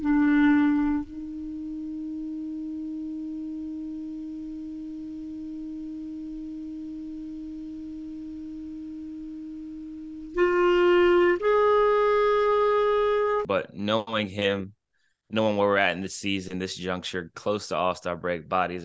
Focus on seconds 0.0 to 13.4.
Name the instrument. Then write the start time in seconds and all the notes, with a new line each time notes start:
clarinet
0.00 D4
1.04 D#4
10.34 F4
11.39 G#4